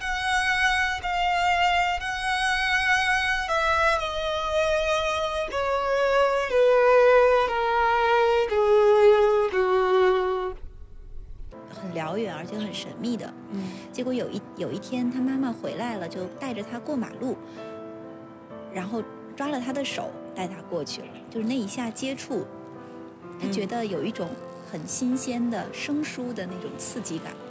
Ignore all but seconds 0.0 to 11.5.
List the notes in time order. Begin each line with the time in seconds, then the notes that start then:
0.00 F#5
1.02 F5
2.00 F#5
3.48 E5
3.98 D#5
5.51 C#5
6.50 B4
7.48 A#4
8.49 G#4
9.52 F#4